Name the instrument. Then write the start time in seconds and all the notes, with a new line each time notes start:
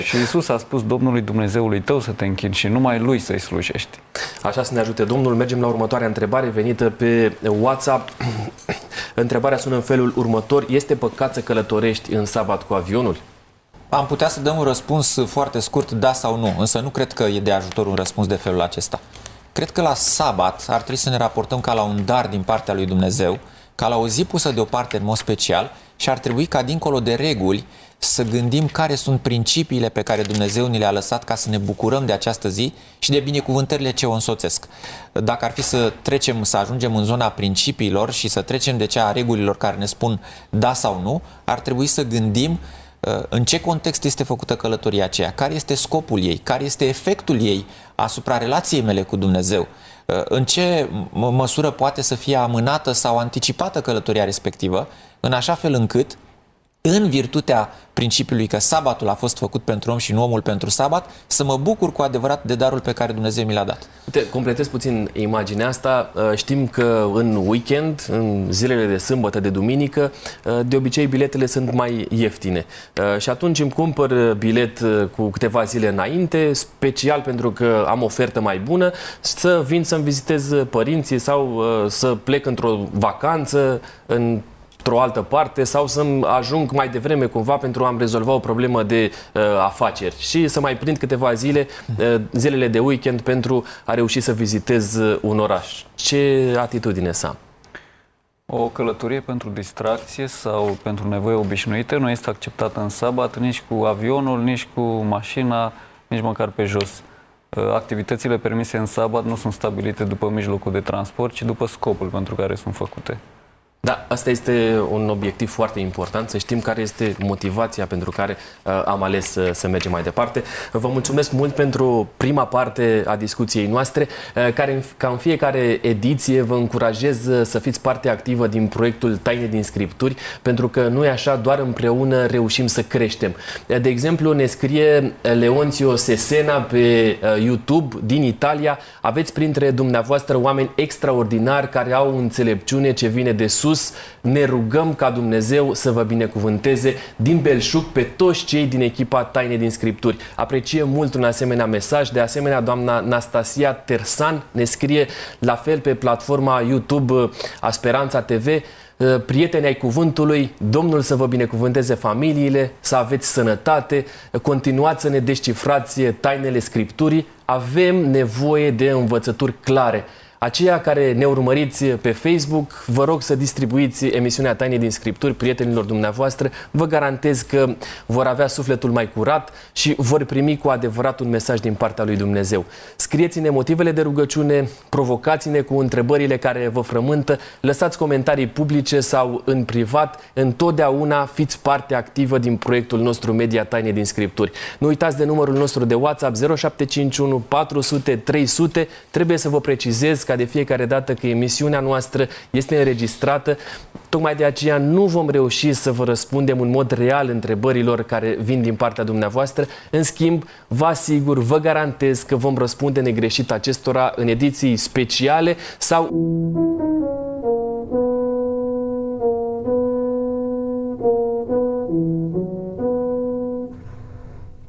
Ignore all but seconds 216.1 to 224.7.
tuba
216.10 E3
216.54 E4
216.79 D#4
216.99 C#4
217.42 A#3
217.91 B3
219.19 A#3
219.65 B3
221.01 A#3
221.49 B3
221.88 E3
222.33 F#3
222.78 B3